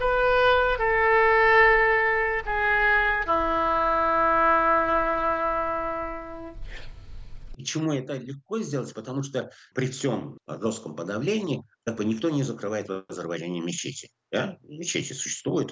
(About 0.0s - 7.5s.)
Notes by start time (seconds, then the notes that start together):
0.00 B4
0.78 A4
2.45 G#4
3.26 E4